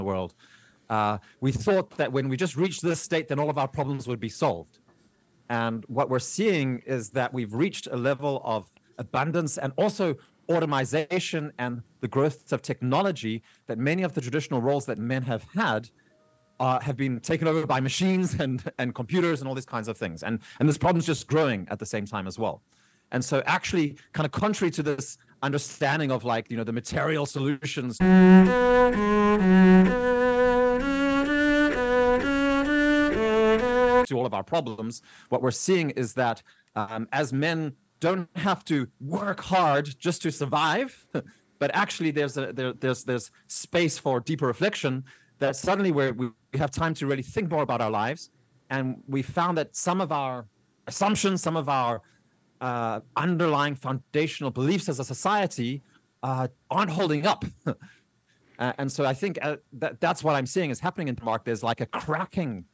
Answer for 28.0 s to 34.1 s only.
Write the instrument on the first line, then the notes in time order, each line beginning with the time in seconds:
cello
28.00 F#3
28.46 B3
28.94 G#3
29.39 F#3
29.88 B3
30.81 C#4
31.26 D4
31.74 B3
32.22 C#4
32.65 D4
33.14 A3
33.59 B3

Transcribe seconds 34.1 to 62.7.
to all of our problems, what we're seeing is that um, as men don't have to work hard just to survive, but actually there's a there, there's there's space for deeper reflection that suddenly we we have time to really think more about our lives, and we found that some of our assumptions, some of our uh, underlying foundational beliefs as a society uh, aren't holding up. Uh, and so I think uh, that that's what I'm seeing is happening in Denmark. There's like a cracking